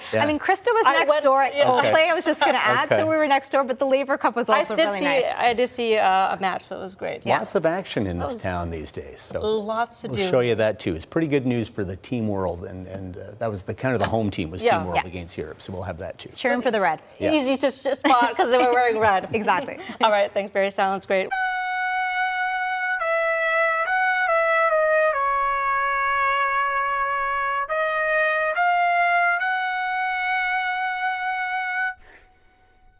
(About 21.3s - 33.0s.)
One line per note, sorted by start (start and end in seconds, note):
21.30 22.99 F#5
22.99 23.85 E5
23.85 24.28 F#5
24.28 24.70 E5
24.70 25.13 D#5
25.13 27.68 C#5
27.68 28.54 D#5
28.55 29.39 F5
29.39 31.96 F#5